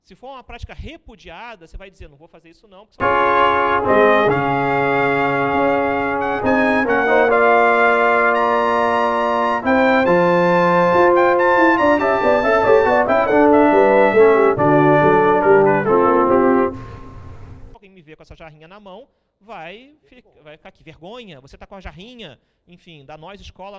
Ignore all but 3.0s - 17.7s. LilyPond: <<
  \new Staff \with { instrumentName = "trumpet" } { \time 4/4 \tempo 4 = 140 cis''2 dis''4 f''4~ | f''2.~ f''8 fis''8 | gis''4 fis''4 f''2~ | f''8 ais''2. g''8~ |
g''8 a''2~ a''8 g''8 a''8~ | a''8 ais''8 a''2~ a''8 g''8 | fis''8 e''2~ e''8 d''4~ | d''4 ais'8 b'8 a'4 g'4 | }
  \new Staff \with { instrumentName = "horn" } { \time 4/4 gis'1~ | gis'1~ | gis'4 ais'8 c''8 d''2~ | d''2.~ d''8 c''8~ |
c''1~ | c''8 d''8 e''8 d''8 e''8 cis''8 d''8 e''8 | a'4 b'4 a'8 g'8 fis'4 | a'4 g'4 f'2 | }
  \new Staff \with { instrumentName = "trombone" } { \time 4/4 f'2 c'4 cis'4~ | cis'1 | dis'4 cis'8 dis'8 f'2~ | f'2.~ f'8 e'8~ |
e'8 f'2.~ f'8~ | f'4 g'4 a'8 g'8 fis'8 e'8 | d'2 cis'4 d'4~ | d'2 c'2 | }
  \new Staff \with { instrumentName = "tuba" } { \time 4/4 cis'2 gis4 cis4~ | cis2 cis'2 | c'4 ais2.~ | ais2.~ ais8 c'8~ |
c'8 f2 f'4. | e'8 d'8 cis'8 b8 cis'8 a8 b8 cis'8 | d'4 g4 a4 d4 | fis4 g4 a8 ais8 c'4 | }
>>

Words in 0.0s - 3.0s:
Se for uma prática repudiada, você vai dizer, não vou fazer isso não, porque se